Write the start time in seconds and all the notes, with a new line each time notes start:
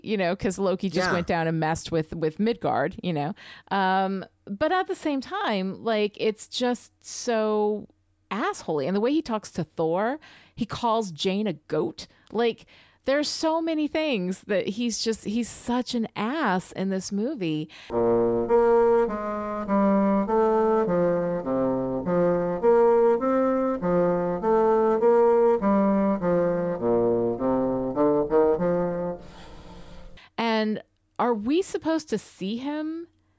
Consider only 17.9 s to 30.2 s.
17.90 A#2
18.48 A#3
19.07 G#3
19.67 G3
20.26 A3
20.85 F3
21.42 C3
22.04 F3
22.60 A#3
23.18 C4
23.81 F3
24.40 A3
24.99 A#3
25.60 G3
26.20 F3
26.78 A#2
27.37 C3
27.94 D3
28.29 D#3
28.57 F3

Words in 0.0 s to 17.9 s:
You know, because Loki just Yeah. went down and messed with with Midgard, you know. Um, but at the same time, like it's just so assholey, and the way he talks to Thor, he calls Jane a goat. Like there's so many things that he's just he's such an ass in this movie,